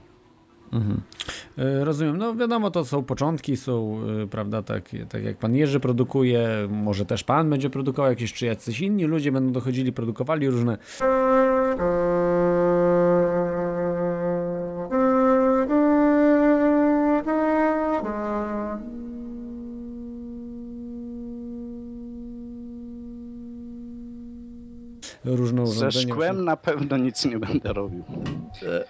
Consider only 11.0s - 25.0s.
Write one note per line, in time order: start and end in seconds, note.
11.00 11.76 C4
11.78 14.89 F3
14.89 15.66 C4
15.67 17.23 D4
17.25 18.02 D#4
18.02 18.80 G#3
18.80 25.02 A#3